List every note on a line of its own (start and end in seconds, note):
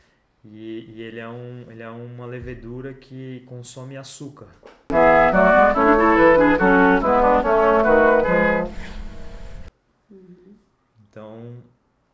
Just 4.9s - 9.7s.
4.90 5.31 E3
4.90 5.33 B3
4.90 5.32 G#4
4.90 5.32 E5
5.31 5.52 F#3
5.31 5.52 A3
5.31 5.73 F#4
5.31 5.74 D5
5.52 5.75 G#3
5.52 5.73 B3
5.73 6.16 A3
5.73 5.84 C#4
5.73 5.94 E4
5.73 6.16 C#5
5.84 5.95 D4
5.96 6.35 E4
5.96 6.39 A4
6.16 6.59 E3
6.16 6.58 B4
6.35 6.56 D4
6.35 6.58 G#4
6.58 7.01 F#3
6.58 7.02 C#4
6.58 7.00 F#4
6.58 7.00 A4
7.00 7.42 G#3
7.00 7.44 B3
7.00 7.21 E4
7.00 7.42 B4
7.21 7.42 D4
7.42 7.84 A3
7.42 8.24 A3
7.42 7.83 C#4
7.42 7.83 C#5
7.83 8.27 D#3
7.83 8.23 F#4
7.83 8.67 B4
8.23 8.68 F3
8.23 8.66 G#3
8.23 8.65 G#4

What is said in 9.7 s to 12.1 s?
Uhum. Então,